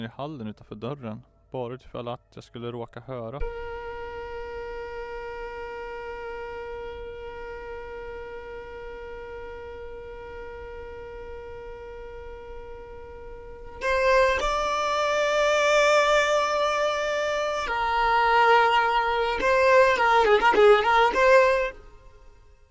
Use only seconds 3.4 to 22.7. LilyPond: \new Staff \with { instrumentName = "violin" } { \time 4/4 \tempo 4 = 105 ais'1~ | ais'1~ | ais'1~ | ais'1~ |
ais'2~ ais'16 c''4 d''8.~ | d''1~ | d''4 ais'2. | c''4 ais'8 gis'16 ais'16 gis'8 ais'8 c''4 | }